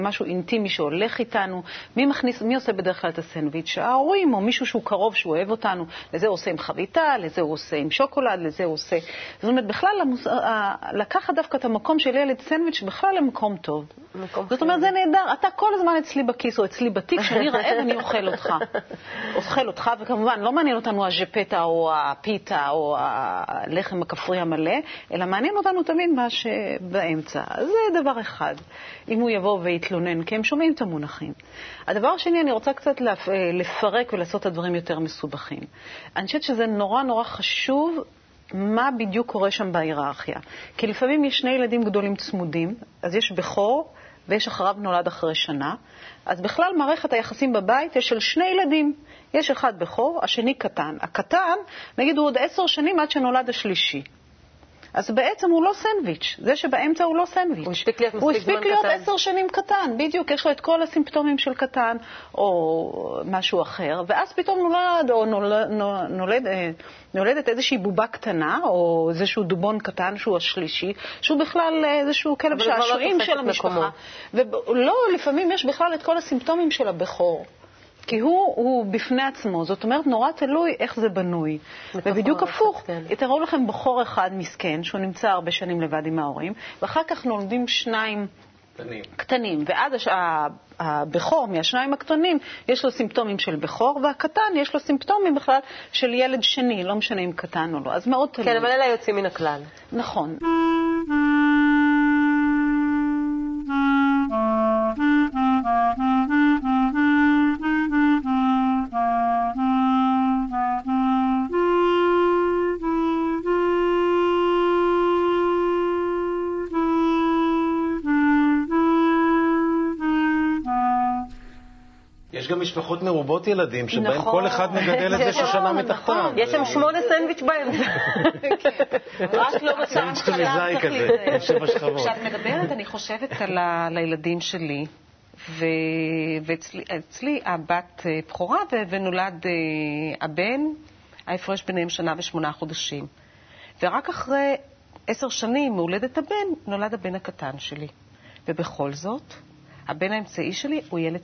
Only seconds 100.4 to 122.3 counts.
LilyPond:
\new Staff \with { instrumentName = "clarinet" } { \time 4/4 \tempo 4 = 92 e'4 d'2.~ | d'4 cis'4 a4 d'8 c'8 | ais8 c'8 d'8 c'8 d'4 dis'8 d'8 | c'4 ais4 c'4. b8 |
c'4 f'2 e'4 | f'1~ | f'4 e'2 d'4 | e'2 dis'4 b4 | }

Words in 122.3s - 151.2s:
יש גם משפחות מרובות ילדים, שבהם נכון. כל אחד מגדל את זה נכון, ששנה נכון. מתחתיו. יש שם שמונה סנדוויץ' באמצע. רק לא בצד סנדוויץ' טוניסאי כזה, עם שבע שכבות. כשאת מדברת, אני חושבת על, הילדים שלי, ואצלי אצלי הבת אה, בכורה, ונולד אה, הבן, ההפרש ביניהם שנה ושמונה חודשים. ורק אחרי עשר שנים מהולדת הבן, נולד הבן הקטן שלי. ובכל זאת, הבן האמצעי שלי הוא ילד